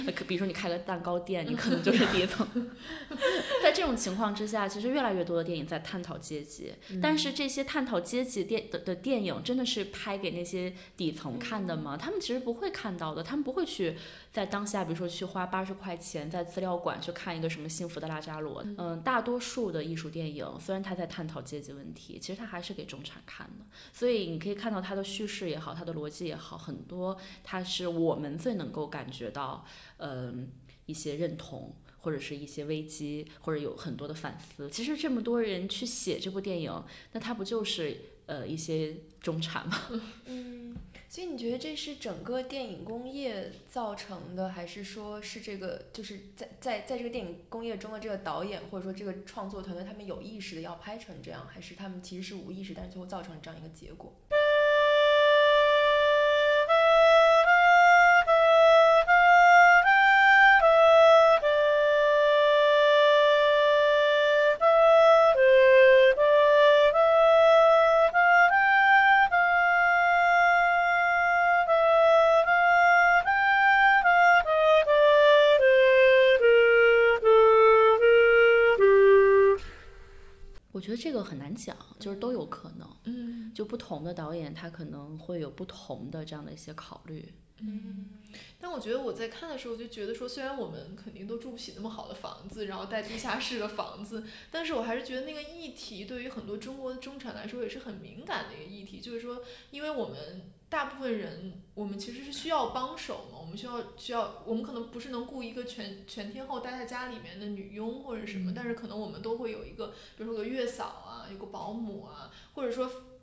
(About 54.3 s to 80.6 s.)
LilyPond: \new Staff \with { instrumentName = "clarinet" } { \time 4/4 \tempo 4 = 76 d''2. e''4 | f''4 e''4 f''4 g''4 | e''4 d''2.~ | d''4 e''4 c''4 d''4 |
e''4. f''8 g''4 f''4~ | f''2 e''4 f''4 | g''4 f''8 dis''8 d''4 c''4 | ais'4 a'4 ais'4 g'4 | }